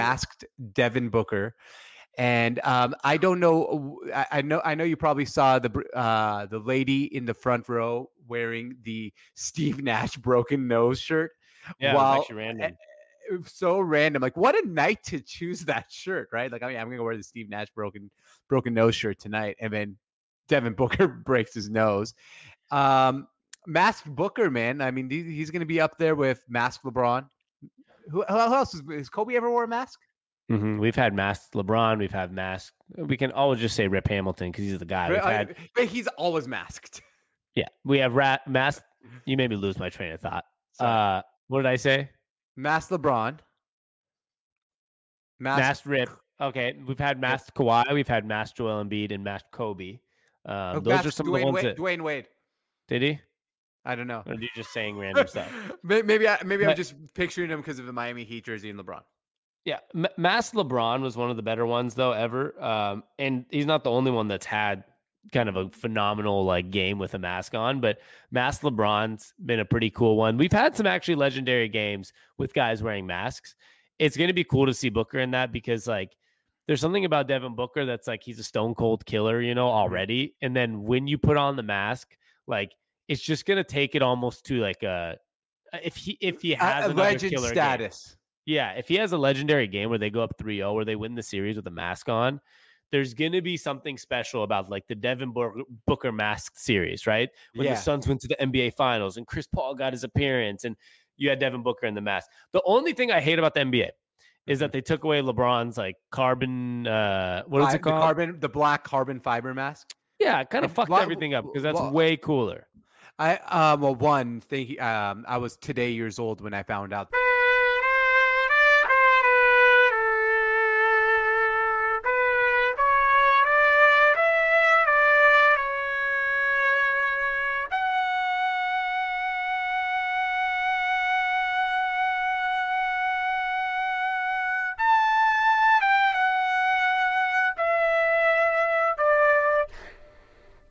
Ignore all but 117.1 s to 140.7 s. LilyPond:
\new Staff \with { instrumentName = "trumpet" } { \time 4/4 \tempo 4 = 85 b'4 c''4 d''8 c''8 b'4 | a'2. b'4 | cis''4 d''4 e''4 d''4 | cis''2. fis''4~ |
fis''1~ | fis''1~ | fis''4 a''4. g''8 fis''4~ | fis''4 e''2 d''4 | }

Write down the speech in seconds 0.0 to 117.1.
masked Devin Booker. And um, I don't know. I, I know. I know you probably saw the uh, the lady in the front row wearing the Steve Nash broken nose shirt. Yeah, was actually random. So random. Like, what a night to choose that shirt, right? Like, I mean, I'm gonna wear the Steve Nash broken broken nose shirt tonight, and then Devin Booker breaks his nose. Um, masked Booker, man. I mean, he's gonna be up there with masked LeBron. Who, who else is, has Kobe ever wore a mask? Mhm. We've had masked LeBron. We've had masked. We can always just say Rip Hamilton because he's the guy. We've had, but he's always masked. yeah, we have rat masked. You made me lose my train of thought. Uh, what did I say? masked LeBron. Masked, Masked Rip. Okay, we've had masked Kawhi. We've had masked Joel Embiid and masked Kobe. Um, oh, those are some Dwyane of the ones Wade, that Dwyane Wade. did he? I don't know. Or are you just saying random stuff? May- maybe I, maybe I'm just picturing him because of the Miami Heat jersey and LeBron. Yeah, M- Masked LeBron was one of the better ones though ever, um, and he's not the only one that's had kind of a phenomenal like game with a mask on. But Masked LeBron's been a pretty cool one. We've had some actually legendary games with guys wearing masks. It's going to be cool to see Booker in that because like there's something about Devin Booker that's like he's a stone cold killer, you know, already. And then when you put on the mask, like it's just going to take it almost to like a if he if he has A, a legend killer game. Yeah, if he has a legendary game where they go up 3-0 or they win the series with a mask on, there's going to be something special about like the Devin Booker mask series, right? When Yeah. the Suns went to the NBA finals and Chris Paul got his appearance and you had Devin Booker in the mask. The only thing I hate about the NBA is that they took away LeBron's like carbon uh what is it called? The carbon, the black carbon fiber mask. yeah, it kind of fucked everything up because that's way cooler. I um well one thing um I was today years old when I found out